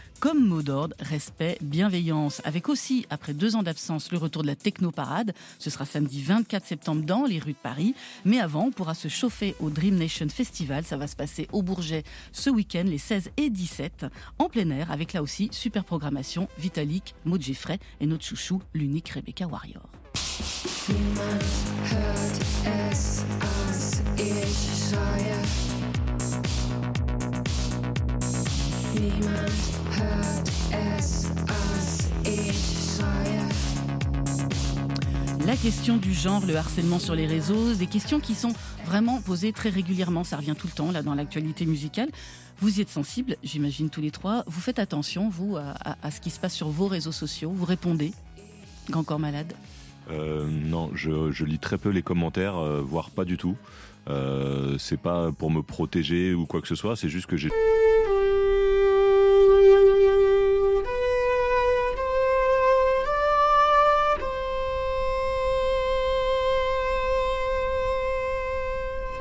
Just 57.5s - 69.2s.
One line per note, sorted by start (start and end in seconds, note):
57.50 58.06 A4
58.06 60.83 G4
60.84 61.95 B4
61.96 63.05 C5
63.05 64.16 D5
64.20 69.20 C5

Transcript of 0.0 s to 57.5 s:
comme mot d'ordre, respect, bienveillance, avec aussi, après deux ans d'absence, le retour de la techno-parade. Ce sera samedi 24 septembre dans les rues de Paris. Mais avant, on pourra se chauffer au Dream Nation Festival. Ça va se passer au Bourget ce week-end, les 16 et 17, en plein air, avec là aussi super programmation, Vitalik, Maud et notre chouchou, l'unique Rebecca Warrior. La question du genre, le harcèlement sur les réseaux, des questions qui sont vraiment posées très régulièrement, ça revient tout le temps là dans l'actualité musicale. Vous y êtes sensibles, j'imagine tous les trois. Vous faites attention, vous, à, ce qui se passe sur vos réseaux sociaux. Vous répondez Grand corps malade? Euh, Non, je, lis très peu les commentaires, euh, voire pas du tout. Euh, c'est pas pour me protéger ou quoi que ce soit, c'est juste que j'ai